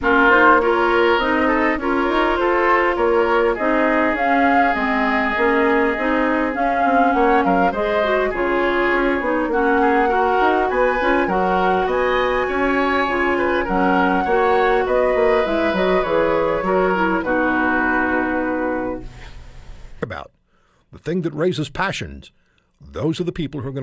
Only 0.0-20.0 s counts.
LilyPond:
<<
  \new Staff \with { instrumentName = "flute" } { \time 4/4 \tempo 4 = 101 ais'8 c''8 cis''4 dis''4 cis''4 | c''4 cis''4 dis''4 f''4 | dis''2. f''4 | fis''8 f''8 dis''4 cis''2 |
fis''2 gis''4 fis''4 | gis''2. fis''4~ | fis''4 dis''4 e''8 dis''8 cis''4~ | cis''4 b'2. | }
  \new Staff \with { instrumentName = "oboe" } { \time 4/4 f'4 ais'4. a'8 ais'4 | a'4 ais'4 gis'2~ | gis'1 | cis''8 ais'8 c''4 gis'2 |
fis'8 gis'8 ais'4 b'4 ais'4 | dis''4 cis''4. b'8 ais'4 | cis''4 b'2. | ais'4 fis'2. | }
  \new Staff \with { instrumentName = "clarinet" } { \time 4/4 cis'8 dis'8 f'4 dis'4 f'4~ | f'2 dis'4 cis'4 | c'4 cis'4 dis'4 cis'4~ | cis'4 gis'8 fis'8 f'4. dis'8 |
cis'4 fis'4. f'8 fis'4~ | fis'2 f'4 cis'4 | fis'2 e'8 fis'8 gis'4 | fis'8 e'8 dis'2. | }
  \new Staff \with { instrumentName = "bassoon" } { \time 4/4 ais2 c'4 cis'8 dis'8 | f'4 ais4 c'4 cis'4 | gis4 ais4 c'4 cis'8 c'8 | ais8 fis8 gis4 cis4 cis'8 b8 |
ais4. dis'8 b8 cis'8 fis4 | b4 cis'4 cis4 fis4 | ais4 b8 ais8 gis8 fis8 e4 | fis4 b,2. | }
>>